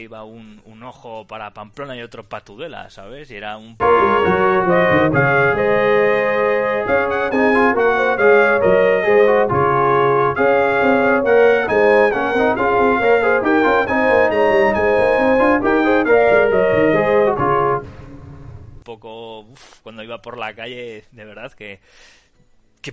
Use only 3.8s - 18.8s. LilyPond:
<<
  \new Staff \with { instrumentName = "trumpet" } { \time 4/4 \tempo 4 = 137 cis''2 dis''4 f''4 | dis''2. f''8 fis''8 | gis''4 fis''4 f''4 dis''4~ | dis''4 cis''2 f''4~ |
f''4 fis''4 gis''4 fis''4 | f''2 g''4 gis''4 | ais''4 gis''2 g''4 | f''4 dis''2 cis''4 | }
  \new Staff \with { instrumentName = "horn" } { \time 4/4 ais'2 c''4 cis''4 | c''2. cis''4 | gis'4 ais'8 c''8 cis''2 | c''4 gis'2 cis''4~ |
cis''2 c''4 ais'4 | gis'4 cis''8 c''8 ais'4 c''4 | cis''4 c''2 ais'8 c''8 | d''4 cis''4 c''4 gis'4 | }
  \new Staff \with { instrumentName = "trombone" } { \time 4/4 f'4 fis'2 gis'4~ | gis'1 | dis'8 f'8 fis'4 gis'4 ais'4 | gis'8 fis'8 f'2 gis'4~ |
gis'4 ais'4 dis'4 cis'8 dis'8 | f'4 ais'8 gis'8 g'8 f'8 dis'4~ | dis'2~ dis'8 f'8 g'8 gis'8 | ais'2 gis'8. fis'16 f'4 | }
  \new Staff \with { instrumentName = "tuba" } { \time 4/4 ais8 gis8 fis4 f8 dis8 cis4 | gis2. cis'4 | c'4 ais4 gis4 fis4 | gis4 cis2 cis'4 |
c'4 ais4 gis4 ais8 c'8 | cis'8 c'8 ais4 dis'8 cis'8 c'8 ais8 | gis8 g8 gis8 ais8 c'8 d'8 dis'4 | ais8 gis8 fis8 dis8 gis4 cis4 | }
>>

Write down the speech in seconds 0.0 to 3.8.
iba un, un, ojo para Pamplona y otro para Tudela, ¿sabes? Y era un